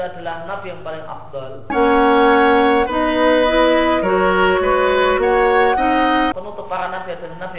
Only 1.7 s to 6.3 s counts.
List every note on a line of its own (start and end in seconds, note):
1.70 2.87 A#3
1.70 2.85 C#4
1.70 2.86 C#5
1.70 2.88 F#5
2.86 4.01 B3
2.86 3.46 D#4
2.86 4.01 B4
2.86 4.03 D#5
3.47 4.04 E4
4.01 4.59 F#3
4.01 5.76 F#4
4.01 4.59 A#4
4.01 5.18 C#5
4.60 5.17 G#3
4.60 5.20 B4
5.17 5.75 A#3
5.17 5.76 C#5
5.17 6.32 F#5
5.76 6.32 C4
5.76 6.32 D#4
5.76 6.32 D#5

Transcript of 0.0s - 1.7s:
adalah nabi yang paling afdal,